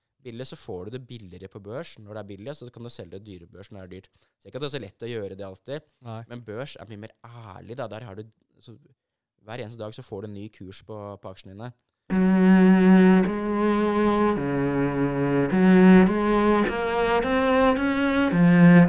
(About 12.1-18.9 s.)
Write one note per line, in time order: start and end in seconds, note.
12.10 13.23 F#3
13.26 14.36 G#3
14.36 15.50 C#3
15.51 16.07 F#3
16.07 16.63 G#3
16.68 17.23 A#3
17.23 17.77 C4
17.77 18.31 C#4
18.31 18.88 F3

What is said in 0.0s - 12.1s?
billig, så får du det billigere på børs når det er billig, så kan du selge det dyre børs når det er dyrt. Så ikke at det er så lett å gjøre det alltid, Nei. men børs er mye mer ærlig, da. Der har du så, Hver eneste dag så får du en ny kurs på, på aksjene dine.